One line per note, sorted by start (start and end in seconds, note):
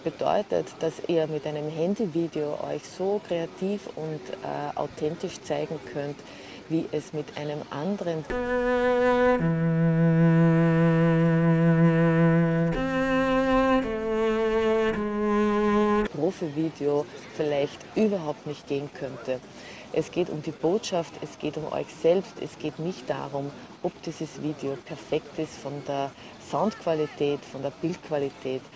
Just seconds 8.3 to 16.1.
8.30 9.39 B3
9.39 12.72 E3
12.74 13.83 C4
13.83 14.94 A3
14.94 16.05 G#3